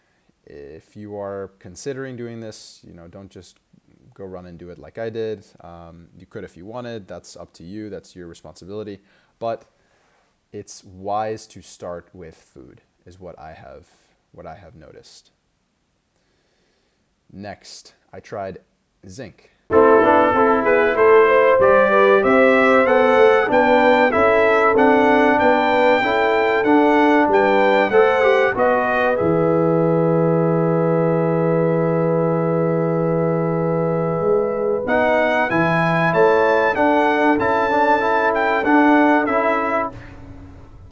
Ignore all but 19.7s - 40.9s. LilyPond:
<<
  \new Staff \with { instrumentName = "trumpet" } { \time 4/4 \tempo 4 = 95 a'4. b'8 c''4 d''4 | e''4 fis''4 g''4 e''4 | fis''4 g''2 fis''4 | g''4 fis''4 dis''4 e''4~ |
e''1~ | e''1 | fis''4 gis''4 a''4 fis''4 | a''4. g''8 fis''4 e''4 | }
  \new Staff \with { instrumentName = "horn" } { \time 4/4 e'4 a'8 gis'8 a'8 c''4 b'8 | c''2 b'4 a'4~ | a'4 b'4 a'2 | b'4 c''4 b'2~ |
b'1~ | b'1~ | b'2 cis''4 a'4~ | a'1 | }
  \new Staff \with { instrumentName = "trombone" } { \time 4/4 c'8 d'8 e'2 g'4~ | g'4 a'4 d'4 e'4 | d'2 e'4 d'4~ | d'4 a'8 g'8 fis'4 gis'4~ |
gis'1~ | gis'1 | dis'4 e'2 d'4 | e'8 d'8 e'4 d'4 e'4 | }
  \new Staff \with { instrumentName = "tuba" } { \time 4/4 a8 b8 c'8 b8 a4 g4 | c'4 b8 a8 b4 cis'4 | c'4 b4 cis'4 d'4 | g4 a4 b4 e4~ |
e1~ | e2. gis4 | b4 e4 a4 d'4 | cis'2 d'4 cis'4 | }
>>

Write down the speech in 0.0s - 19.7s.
if you are considering doing this, you know, don't just go run and do it like I did. Um, you could if you wanted. That's up to you. That's your responsibility. But it's wise to start with food, is what I have what I have noticed. Next, I tried zinc,